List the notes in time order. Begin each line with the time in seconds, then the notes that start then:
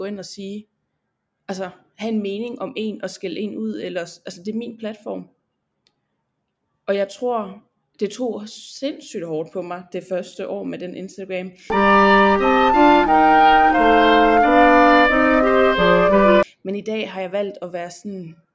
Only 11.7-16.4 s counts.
11.70 G3 G4 D5 A#5
12.38 C4 D#5 A5
12.73 D4 F4 F5
13.04 D#4 A#4 G5
13.73 A3 C5 F5
14.40 B3 D4 D5
15.07 C4 D#4 D#5
15.41 G4 C5
15.76 F3 G#4 D5
16.08 G3 G4 B4
16.25 F4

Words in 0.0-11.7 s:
ind og sige, altså have en mening om en og skælde en ud, eller, altså det er min platform. Og jeg tror, det tog sindssygt hårdt på mig det første år med den Instagram,